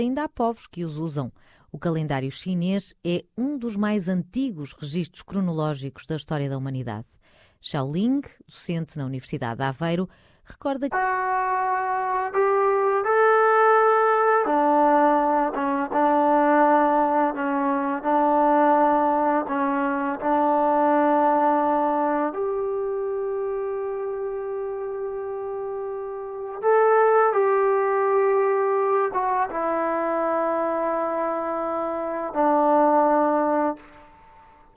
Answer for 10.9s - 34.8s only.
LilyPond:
\new Staff \with { instrumentName = "trombone" } { \time 4/4 \tempo 4 = 84 fis'2 g'4 a'4~ | a'4 d'4. cis'8 d'4~ | d'4 cis'4 d'2 | cis'4 d'2. |
g'1~ | g'2 a'4 g'4~ | g'4. fis'8 e'2~ | e'2 d'2 | }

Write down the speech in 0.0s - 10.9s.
ainda há povos que os usam. O calendário chinês é um dos mais antigos registros cronológicos da história da humanidade. Xiaoling, docente na Universidade de Aveiro, recorda